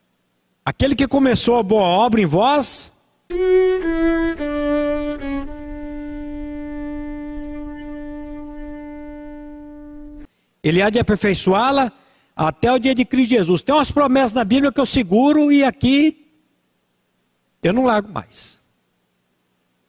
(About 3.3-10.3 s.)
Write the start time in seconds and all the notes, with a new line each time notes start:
3.30 F#4
3.82 E4
4.38 D4
5.19 C#4
5.45 D4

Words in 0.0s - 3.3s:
Aquele que começou a boa obra em vós,